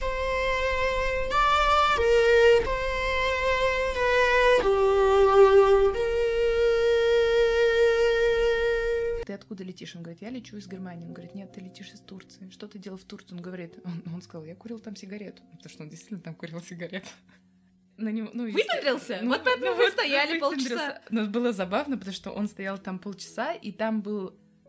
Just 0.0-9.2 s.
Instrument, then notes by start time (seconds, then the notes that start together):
viola
0.01 C5
1.31 D5
1.97 A#4
2.65 C5
3.95 B4
4.61 G4
5.93 A#4